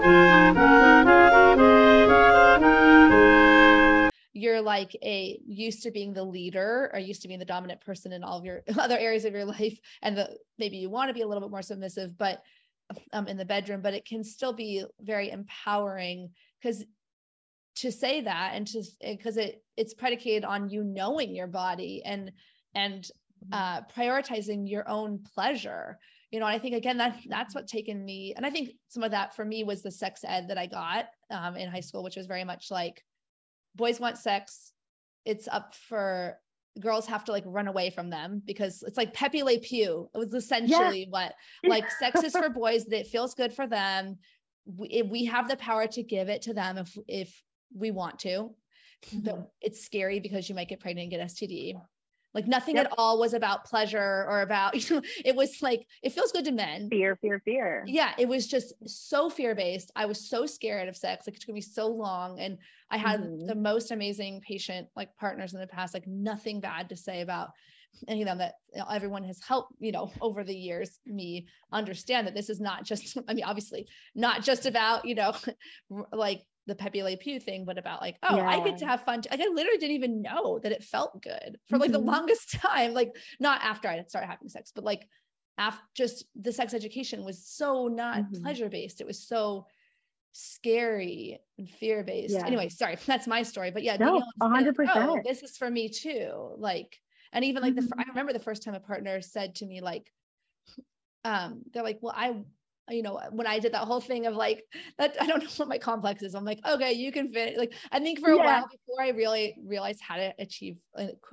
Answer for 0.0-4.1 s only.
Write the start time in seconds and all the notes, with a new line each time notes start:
0.00 F3 F4 C5 G#5
0.27 D#4
0.54 A#3 C#4 A#4 F#5
0.80 C4 D#4
1.03 C#4 F4 G#4 F5
1.31 F#4 A#4
1.54 C4 G#4 C5 D#5
2.07 C#4 C#5 F5
2.32 C5
2.56 D#4 A#4 G5
3.08 G#3 C5 G#5